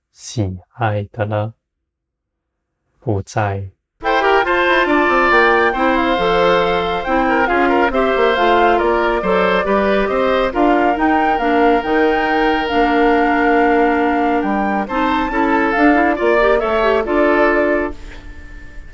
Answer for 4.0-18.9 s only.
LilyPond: <<
  \new Staff \with { instrumentName = "flute" } { \time 4/4 \tempo 4 = 138 g''4 a''2 g''4~ | g''8 f''2~ f''8 g''4 | f''4 e''4 f''4 d''4~ | d''2 dis''4 f''4 |
g''4 f''4 g''2 | f''1 | g''4 a''2 f''4 | d''4 e''4 d''2 | }
  \new Staff \with { instrumentName = "oboe" } { \time 4/4 c''8 ais'8 c''4 d''2 | c''2.~ c''8 ais'8 | gis'8 ais'8 c''2 ais'4 | c''4 b'4 c''4 ais'4~ |
ais'1~ | ais'1~ | ais'4 c''4 a'2 | d''4 cis''4 a'2 | }
  \new Staff \with { instrumentName = "clarinet" } { \time 4/4 a'8 g'8 f'2. | e'4 a'2 e'4 | f'4 g'4 f'2 | a'4 g'2 f'4 |
dis'4 d'4 dis'2 | d'1~ | d'4 dis'4 e'4 d'8 e'8 | f'8 g'8 a'8 g'8 f'2 | }
  \new Staff \with { instrumentName = "bassoon" } { \time 4/4 e'4 f'8 e'8 d'8 c'8 ais4 | c'4 f2 c'4 | cis'4 c'8 ais8 a4 ais4 | fis4 g4 c'4 d'4 |
dis'4 ais4 dis2 | ais1 | g4 c'4 cis'4 d'4 | ais4 a4 d'2 | }
>>